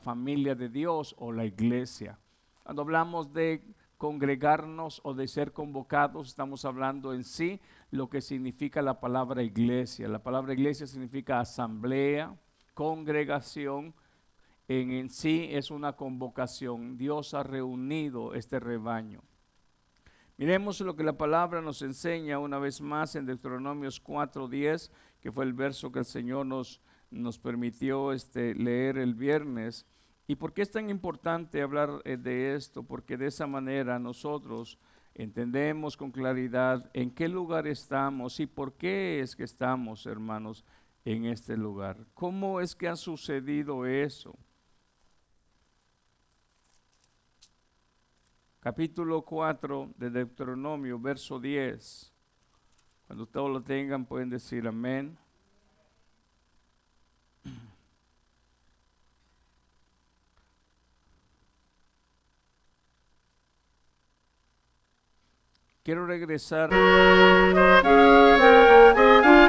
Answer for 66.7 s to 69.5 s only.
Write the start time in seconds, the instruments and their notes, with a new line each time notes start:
66.70 bassoon F#3, clarinet F#4, oboe A#4, flute C#5
67.52 oboe C5, flute D#5
67.82 bassoon C#4, clarinet G#4, oboe C#5, flute F5
68.36 bassoon C4, clarinet A#4, flute G5
68.67 bassoon A#3
68.93 bassoon C4, clarinet G#4, oboe D#5, flute G#5
69.22 bassoon D4, clarinet F4, oboe F5